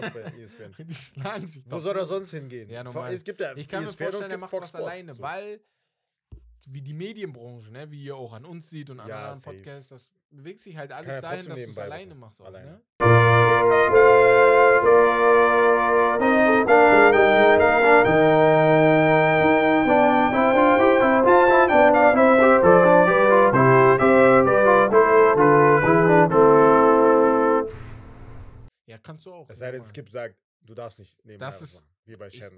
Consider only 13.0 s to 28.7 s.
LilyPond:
<<
  \new Staff \with { instrumentName = "trumpet" } { \time 4/4 \tempo 4 = 131 d''4. dis''8 f''2 | d''2. dis''4 | f''4 g''4 f''4 g''4~ | g''1~ |
g''2 a''4 g''8 f''8 | e''4 d''2 c''4 | e''4 d''4 c''4 b'4~ | b'4 a'2. | }
  \new Staff \with { instrumentName = "horn" } { \time 4/4 ais'2 c''2 | ais'2.~ ais'8 a'8 | ais'1~ | ais'2. d''4 |
c''2. d''4 | c''2 b'4 g'4 | c''4 b'4 a'2 | gis'4 e'2. | }
  \new Staff \with { instrumentName = "trombone" } { \time 4/4 f'1~ | f'2. dis'4 | d'4 dis'4. d'8 dis'4~ | dis'2. d'4 |
e'8 f'8 g'8 e'8 f'8 e'8 d'4 | e'8 g'8 a'8 d'8 g'8 f'8 e'4 | g'4. f'8 e'4 f'4 | e'8 d'8 c'2. | }
  \new Staff \with { instrumentName = "tuba" } { \time 4/4 ais,4 ais4 a2 | ais2. c'4 | ais8 gis8 g8 gis8 ais4 dis4~ | dis2 dis'4 b4 |
c'8 d'8 e'8 c'8 f'4 b4 | c'4 f4 g4 c4 | c'4 g4 a4 d4 | e4 a2. | }
>>